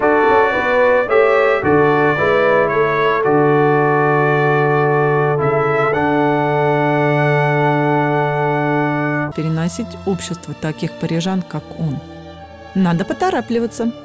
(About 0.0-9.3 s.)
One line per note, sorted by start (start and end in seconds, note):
0.00 0.26 D4
0.00 1.06 F#4
0.00 0.51 A4
0.00 1.09 D5
0.28 0.55 C#4
0.51 1.07 B3
0.51 1.05 B4
1.06 1.61 A3
1.06 1.62 G4
1.06 1.60 C#5
1.06 1.63 E5
1.62 2.17 D3
1.62 2.16 F#4
1.62 2.16 A4
1.62 2.68 D5
2.16 2.72 G#3
2.16 3.23 E4
2.16 2.70 B4
2.68 3.25 A3
2.68 9.32 A4
2.68 3.22 C#5
3.23 5.40 D3
3.23 5.37 F#4
3.23 5.40 D5
5.37 5.93 C#3
5.37 5.91 E4
5.37 5.93 E5
5.93 9.31 D3
5.93 9.31 D4
5.93 9.31 F#5